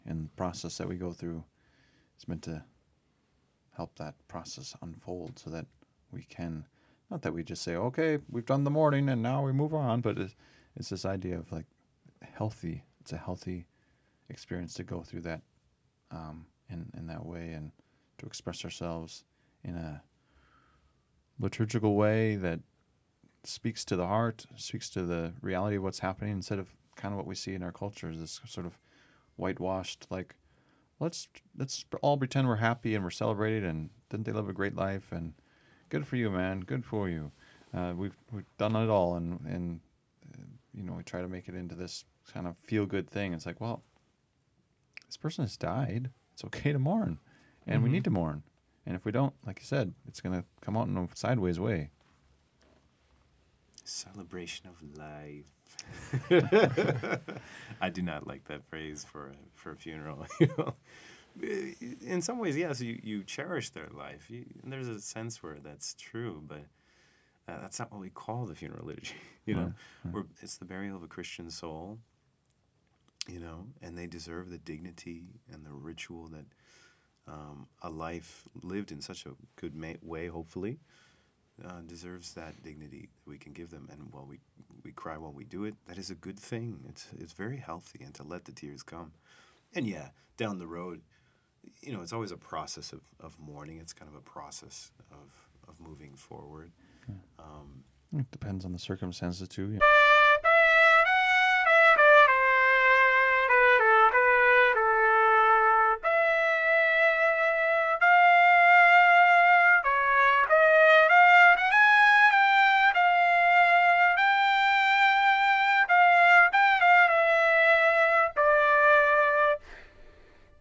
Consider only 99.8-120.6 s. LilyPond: \new Staff \with { instrumentName = "trumpet" } { \time 4/4 \tempo 4 = 97 d''4 e''4 fis''4 e''8 d''8 | c''2 b'8 a'8 b'4 | a'2 e''2~ | e''4~ e''16 f''2~ f''8.~ |
f''16 cis''4 dis''4 f''8. fis''16 gis''8.~ | gis''16 g''4 f''2 g''8.~ | g''2 f''4 g''8 f''8 | e''2 d''2 | }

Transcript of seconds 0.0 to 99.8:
and process that we go through. It's meant to help that process unfold so that we can, not that we just say, okay, we've done the mourning and now we move on, but it's, it's this idea of like healthy, it's a healthy experience to go through that um, in, in that way and to express ourselves in a liturgical way that speaks to the heart, speaks to the reality of what's happening instead of kind of what we see in our culture is this sort of whitewashed like let's let's all pretend we're happy and we're celebrated and didn't they live a great life? And good for you man. Good for you. Uh, we've we've done it all and and uh, you know we try to make it into this kind of feel good thing. It's like well this person has died. It's okay to mourn. And we Mhm. need to mourn. And if we don't like you said it's going to come out in a sideways way Celebration of life. I do not like that phrase for a, for a funeral. You know, in some ways, yes, you, you cherish their life. You, and there's a sense where that's true, but uh, that's not what we call the funeral liturgy. You know, right. We're, it's the burial of a Christian soul. You know, and they deserve the dignity and the ritual that um, a life lived in such a good ma- way, hopefully, uh, deserves that dignity that we can give them. And while we we cry while we do it, that is a good thing. It's it's very healthy, and to let the tears come. And yeah, down the road, you know, it's always a process of, of mourning. It's kind of a process of of moving forward. Um, It depends on the circumstances too. You